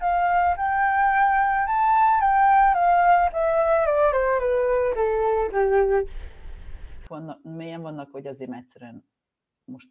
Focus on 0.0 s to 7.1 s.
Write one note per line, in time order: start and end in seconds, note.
0.00 0.55 F5
0.56 1.66 G5
1.66 2.20 A5
2.20 2.74 G5
2.74 3.29 F5
3.32 3.85 E5
3.85 4.12 D5
4.12 4.39 C5
4.39 4.94 B4
4.95 5.50 A4
5.51 6.07 G4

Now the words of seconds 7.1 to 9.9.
vannak, mélyen vannak, vagy azért, mert egyszerűen most